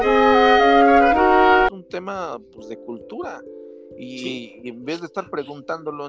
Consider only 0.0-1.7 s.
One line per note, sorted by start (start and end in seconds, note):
0.00 0.58 C4
0.00 1.11 G#4
0.00 0.83 D#5
0.00 0.33 G#5
0.33 0.59 F#5
0.58 1.11 C#4
0.58 1.14 F5
0.87 1.00 C#5
1.00 1.14 B4
1.11 1.66 D#4
1.11 1.69 F#4
1.11 1.69 A#4
1.11 1.69 F#5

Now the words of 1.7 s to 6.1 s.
un tema pues, de cultura. Y, en vez de estar preguntándolo